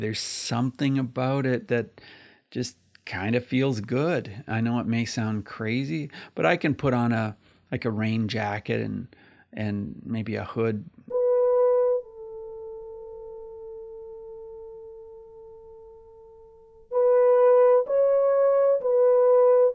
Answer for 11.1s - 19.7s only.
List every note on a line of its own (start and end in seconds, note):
11.10 12.03 B4
12.03 16.91 A4
16.91 17.85 B4
17.86 18.80 C#5
18.80 19.74 B4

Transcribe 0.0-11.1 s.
There's something about it that just kind of feels good. I know it may sound crazy, but I can put on a like a rain jacket and and maybe a hood,